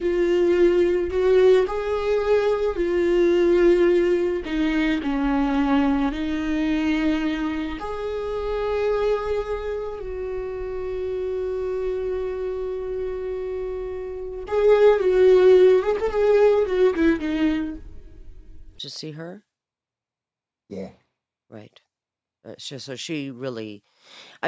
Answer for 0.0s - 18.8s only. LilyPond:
\new Staff \with { instrumentName = "viola" } { \time 4/4 \tempo 4 = 108 f'2 fis'4 gis'4~ | gis'4 f'2. | dis'4 cis'2 dis'4~ | dis'2 gis'2~ |
gis'2 fis'2~ | fis'1~ | fis'2 gis'4 fis'4~ | fis'8 gis'16 a'16 gis'4 fis'8 e'8 dis'4 | }